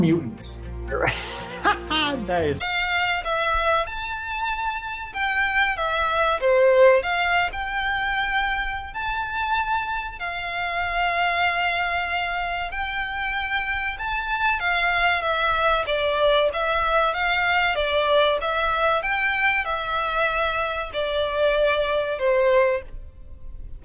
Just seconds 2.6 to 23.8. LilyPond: \new Staff \with { instrumentName = "violin" } { \time 4/4 \tempo 4 = 95 f''4 e''4 a''2 | g''4 e''4 c''4 f''8. g''16~ | g''2 a''2 | f''1 |
g''2 a''4 f''4 | e''4 d''4 e''4 f''4 | d''4 e''4 g''4 e''4~ | e''4 d''2 c''4 | }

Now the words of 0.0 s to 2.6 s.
mutants. nice.